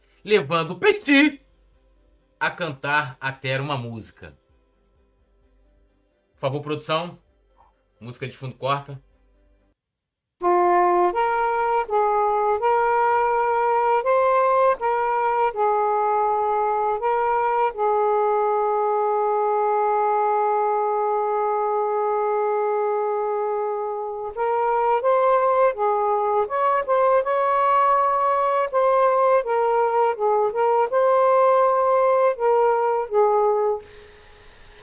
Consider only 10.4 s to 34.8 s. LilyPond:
\new Staff \with { instrumentName = "saxophone" } { \time 4/4 \tempo 4 = 82 f'4 ais'4 gis'4 ais'4~ | ais'4 c''4 ais'4 gis'4~ | gis'4 ais'4 gis'2~ | gis'1~ |
gis'2. ais'4 | c''4 gis'4 cis''8 c''8 cis''4~ | cis''4 c''4 ais'4 gis'8 ais'8 | c''2 ais'4 gis'4 | }